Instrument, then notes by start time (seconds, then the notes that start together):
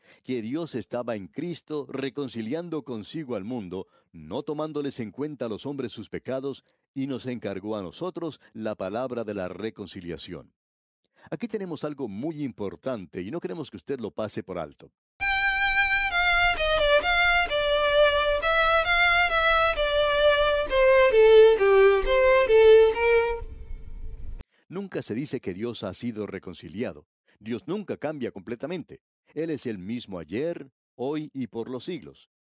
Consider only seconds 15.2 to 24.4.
violin
15.20 G5
16.10 F5
16.57 D#5
16.79 D5
17.02 F5
17.49 D5
18.42 E5
18.84 F5
19.30 E5
19.75 D5
20.69 C5
21.11 A4
21.58 G4
22.05 C5
22.47 A4
22.94 A#4